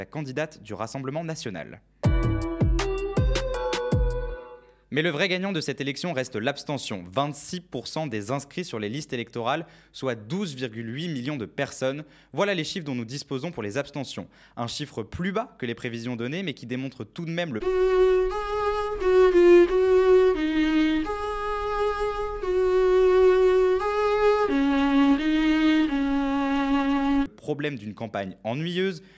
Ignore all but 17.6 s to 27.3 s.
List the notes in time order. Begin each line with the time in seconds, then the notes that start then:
17.62 F#4
18.30 G#4
19.01 F#4
19.32 F4
19.68 F#4
20.34 D#4
21.04 G#4
22.42 F#4
23.79 G#4
24.48 C#4
25.18 D#4
25.88 C#4